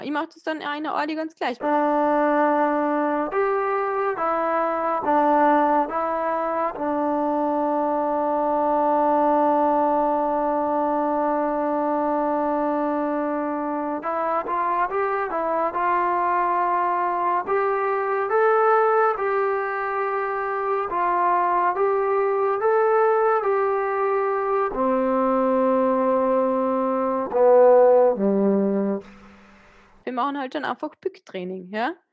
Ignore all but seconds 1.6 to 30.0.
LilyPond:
\new Staff \with { instrumentName = "trombone" } { \time 4/4 \tempo 4 = 70 d'2 g'4 e'4 | d'4 e'4 d'2~ | d'1~ | d'2~ d'8 e'8 f'8 g'8 |
e'8 f'2 g'4 a'8~ | a'8 g'2 f'4 g'8~ | g'8 a'4 g'4. c'4~ | c'2 b4 g4 | }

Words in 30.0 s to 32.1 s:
Wir machen halt dann einfach Bücktraining, ja.